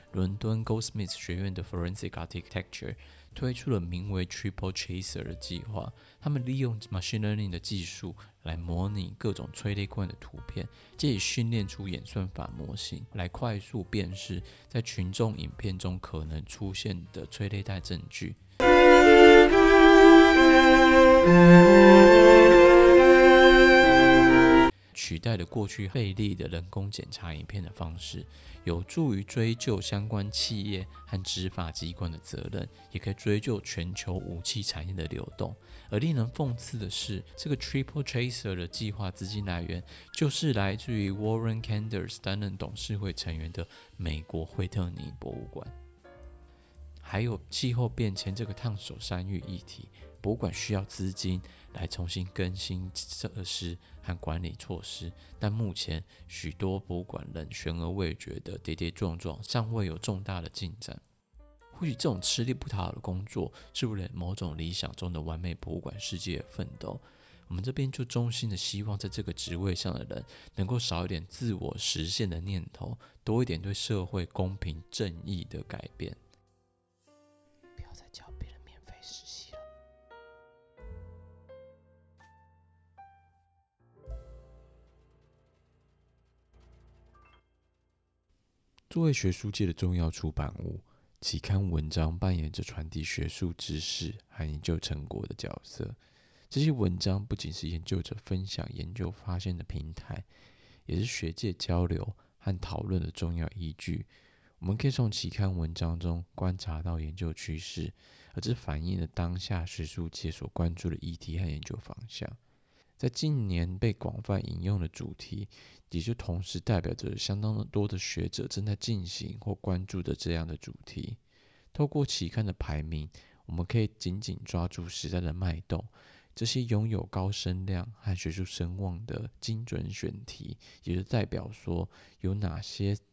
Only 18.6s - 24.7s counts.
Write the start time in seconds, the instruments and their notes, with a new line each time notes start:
18.60 cello D4, viola F4, violin B4 F5
19.04 violin A4
19.49 cello E4, viola E4, violin G4 G5
20.35 cello C4, violin C5
21.22 cello F3, viola F4, violin A5
21.65 cello G3
22.07 cello A3
22.54 cello A#3
22.96 cello C4, violin G5
23.83 cello C3, viola E4
24.28 violin A#4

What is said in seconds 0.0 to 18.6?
伦敦 Goldsmiths 学院的 Forensic Architecture 推出了名为 Triple Chaser 的计划。他们利用 Machine Learning 的技术来模拟各种催泪罐的图片，借以训练出演算法模型，来快速辨识在群众影片中可能出现的催泪弹证据。